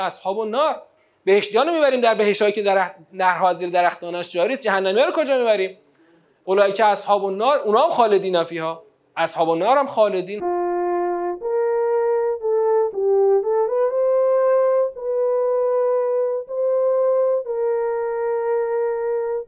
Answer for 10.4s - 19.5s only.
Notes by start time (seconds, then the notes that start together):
10.40 F4
11.41 A#4
12.41 A4
12.93 G4
13.43 A4
13.68 B4
13.90 C5
14.95 B4
16.47 C5
17.45 A#4